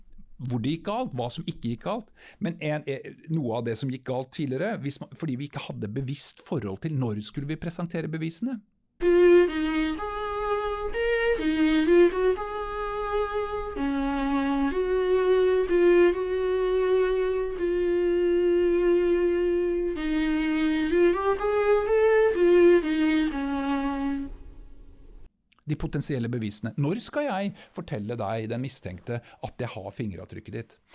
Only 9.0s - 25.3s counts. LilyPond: \new Staff \with { instrumentName = "viola" } { \time 4/4 \tempo 4 = 126 f'4 dis'4 gis'2 | ais'4 dis'4 f'8 fis'8 gis'4~ | gis'2 cis'2 | fis'2 f'4 fis'4~ |
fis'2 f'2~ | f'2. dis'4~ | dis'4 f'8 g'8 gis'4 a'4 | f'4 dis'4 cis'2 | }